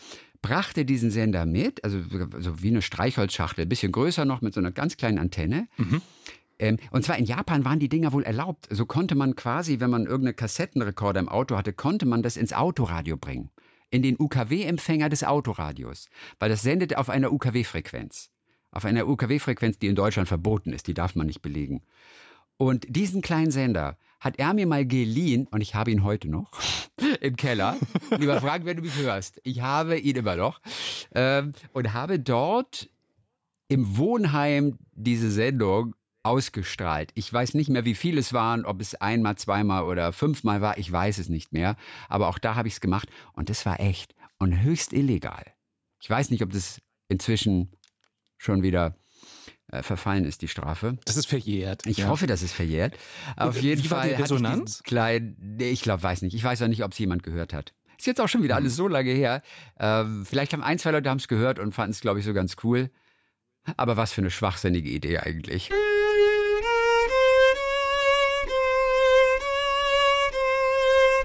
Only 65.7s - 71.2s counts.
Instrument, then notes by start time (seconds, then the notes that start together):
violin
65.70 G#4
66.61 A#4
67.08 C5
67.54 C#5
68.48 C5
69.39 C#5
70.32 C5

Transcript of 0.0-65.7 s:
brachte diesen Sender mit, also so wie eine Streichholzschachtel, ein bisschen größer noch mit so einer ganz kleinen Antenne. Mhm. Ähm, und zwar in Japan waren die Dinger wohl erlaubt. So konnte man quasi, wenn man irgendeine Kassettenrekorder im Auto hatte, konnte man das ins Autoradio bringen in den UKW-Empfänger des Autoradios, weil das sendet auf einer UKW-Frequenz. Auf einer UKW-Frequenz, die in Deutschland verboten ist, die darf man nicht belegen. Und diesen kleinen Sender hat er mir mal geliehen und ich habe ihn heute noch im Keller. Lieber Frank, wenn du mich hörst, ich habe ihn immer noch ähm, und habe dort im Wohnheim diese Sendung ausgestrahlt. Ich weiß nicht mehr, wie viele es waren, ob es einmal, zweimal oder fünfmal war, ich weiß es nicht mehr. Aber auch da habe ich es gemacht und das war echt und höchst illegal. Ich weiß nicht, ob das inzwischen schon wieder äh, verfallen ist, die Strafe. Das ist verjährt. Ich ja. hoffe, das ist verjährt. Auf jeden wie Fall. War die Resonanz? Ich klein, nee, ich glaube, weiß nicht. Ich weiß auch nicht, ob es jemand gehört hat. Ist jetzt auch schon wieder alles so lange her. Ähm, vielleicht haben ein, zwei Leute es gehört und fanden es, glaube ich, so ganz cool. Aber was für eine schwachsinnige Idee eigentlich.